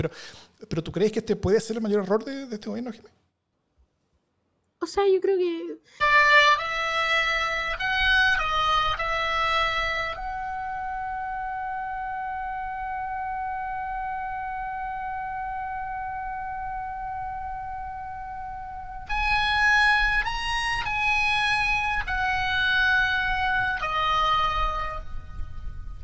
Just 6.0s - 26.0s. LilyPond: \new Staff \with { instrumentName = "oboe" } { \time 4/4 \tempo 4 = 101 d''4 e''2 fis''4 | dis''4 e''2 fis''4~ | fis''1~ | fis''1~ |
fis''1~ | fis''2 gis''2 | ais''4 gis''2 fis''4~ | fis''2 dis''2 | }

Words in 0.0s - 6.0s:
Pero, pero ¿tú crees que este puede ser el mayor error de, de este gobierno, Jiménez? O sea, yo creo que